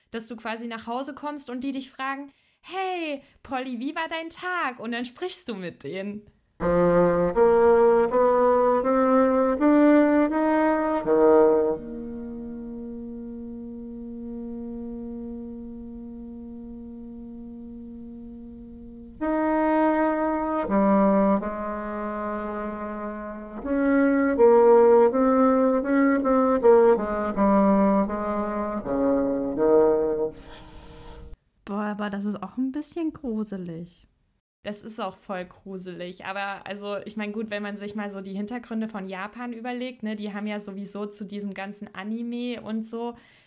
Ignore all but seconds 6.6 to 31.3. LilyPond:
\new Staff \with { instrumentName = "bassoon" } { \time 4/4 \tempo 4 = 81 f4 ais4 b4 c'4 | d'4 dis'4 dis4 ais4~ | ais1~ | ais1~ |
ais4 dis'2 g4 | gis2. cis'4 | ais4 c'4 cis'8 c'8 ais8 gis8 | g4 gis4 cis4 dis4 | }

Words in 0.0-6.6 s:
Dass du quasi nach Hause kommst und die dich fragen, hey, Polly, wie war dein Tag? Und dann sprichst du mit denen.